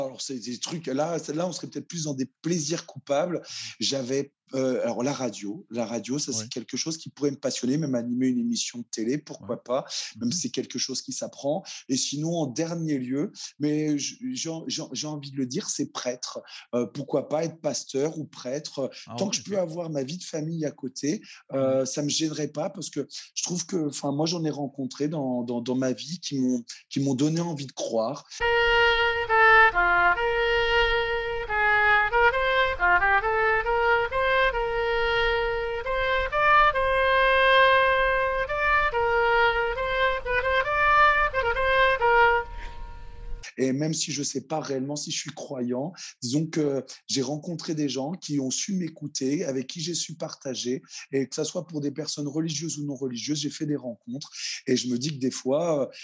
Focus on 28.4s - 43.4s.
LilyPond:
\new Staff \with { instrumentName = "oboe" } { \time 4/4 \tempo 4 = 137 ais'2 a'4 f'4 | ais'2. gis'4~ | gis'8 ais'8 c''4 f'8 g'8 a'4 | ais'4 c''4 ais'2~ |
ais'4 c''4 d''4 c''4~ | c''2. d''4 | ais'2 c''4 b'8 c''8 | d''4. c''16 ais'16 c''4 ais'4 | }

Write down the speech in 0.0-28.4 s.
Alors, c'est des trucs. Là, là, on serait peut-être plus dans des plaisirs coupables. J'avais euh, alors la radio, la radio, ça c'est quelque chose qui pourrait me passionner, même animer une émission de télé, pourquoi pas, même mhm. si c'est quelque chose qui s'apprend. Et sinon, en dernier lieu, mais j'ai envie de le dire, c'est prêtre. Euh, pourquoi pas être pasteur ou prêtre ah Tant que je peux avoir ma vie de famille à côté, euh, ça me gênerait pas parce que je trouve que, enfin, moi j'en ai rencontré dans, dans, dans ma vie qui m'ont qui m'ont donné envie de croire.